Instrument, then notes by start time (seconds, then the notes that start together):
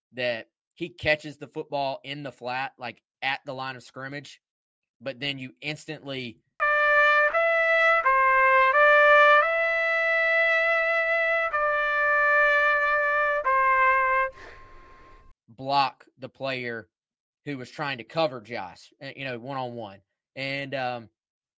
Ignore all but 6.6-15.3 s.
trumpet
6.60 D5
7.33 E5
8.04 C5
8.72 D5
9.41 E5
11.52 D5
13.44 C5